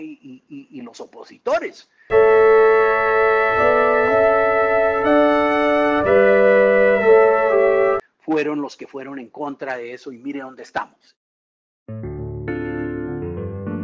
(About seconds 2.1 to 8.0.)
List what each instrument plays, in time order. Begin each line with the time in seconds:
2.10 tuba A3, trombone A4, horn C#5, trumpet E5
3.57 tuba B3, horn D5
4.07 tuba C#4, horn E5
5.03 tuba D4, horn D5, trumpet F#5
6.04 tuba G3, trombone B4, trumpet E5
7.00 tuba A3, trombone A4, horn C#5
7.50 trombone G4